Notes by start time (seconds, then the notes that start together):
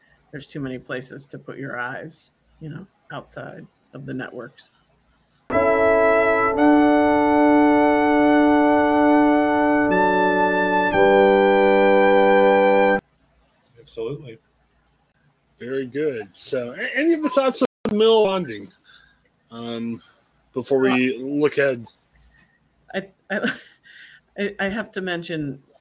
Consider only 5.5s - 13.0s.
5.50 C#4 E4 A4 E5
6.52 D4 F#5
9.88 F#3 A5
10.92 G3 B4 G5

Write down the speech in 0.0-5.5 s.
there's too many places to put your eyes you know outside of the networks